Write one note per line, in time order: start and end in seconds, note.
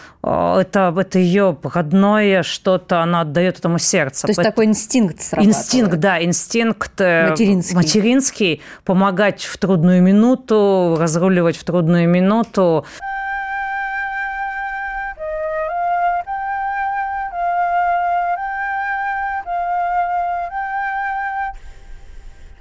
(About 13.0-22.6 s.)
13.00 15.14 G5
15.16 15.68 D#5
15.68 16.22 F5
16.25 17.31 G5
17.31 18.36 F5
18.36 19.43 G5
19.44 20.49 F5
20.49 21.56 G5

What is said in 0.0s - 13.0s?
э, это, это ее родное что-то, она отдает этому сердцу. То есть такой инстинкт срабатывает. Инстинкт, да, инстинкт э, материнский. материнский, помогать в трудную минуту, разруливать в трудную минуту,